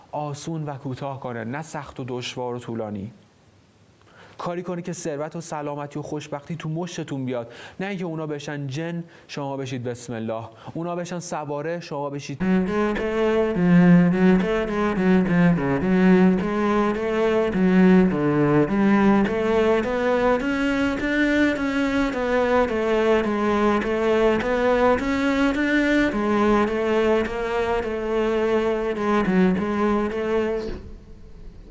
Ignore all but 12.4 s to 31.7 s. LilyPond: \new Staff \with { instrumentName = "cello" } { \time 4/4 \tempo 4 = 105 fis8 gis8 a4 f4 fis8 a8 | gis8 fis8 f8 cis8 fis4 gis4 | a4 fis4 d4 g4 | a4 b4 cis'4 d'4 |
cis'4 b4 a4 gis4 | a4 b4 cis'4 d'4 | gis4 a4 ais4 a4~ | a4 gis8 fis8 gis4 a4 | }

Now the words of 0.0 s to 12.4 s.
آسون و کوتاه کنه نه سخت و دشوار و طولانی. کاری کنی که ثروت و سلامتی و خوشبختی تو مشتتون بیاد. نه اینکه اونا بشن جن شما بشید بسم الله. اونا بشن سواره شما بشید